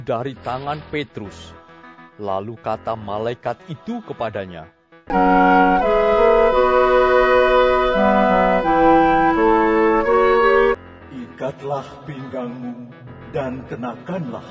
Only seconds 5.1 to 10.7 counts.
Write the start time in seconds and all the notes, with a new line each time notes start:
5.10 F#3 C#4 A#4 F#5
5.80 G#3 G#4 B4 E5
6.16 A#3
6.51 B3 F#4 D#5
7.91 G3 B3 E5
8.28 F#3
8.63 E3 E4 G5
9.35 A3 A4 C#5
10.04 A#3 F#4 C#5
10.40 G4